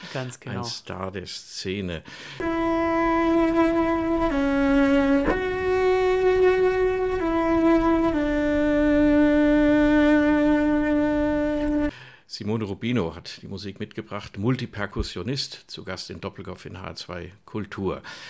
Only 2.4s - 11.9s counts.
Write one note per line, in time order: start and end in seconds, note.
2.40 4.30 E4
4.30 5.25 C#4
5.30 7.20 F#4
7.20 8.12 E4
8.12 11.89 D4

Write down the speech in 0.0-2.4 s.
Ganz genau. Ein Star der Szene.